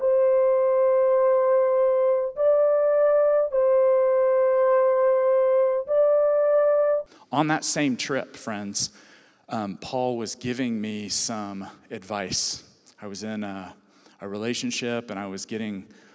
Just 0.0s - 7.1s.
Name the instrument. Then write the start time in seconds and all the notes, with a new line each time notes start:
horn
0.00 C5
2.36 D5
3.51 C5
5.87 D5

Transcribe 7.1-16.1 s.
On that same trip, friends, um, Paul was giving me some advice. I was in a, a relationship and I was getting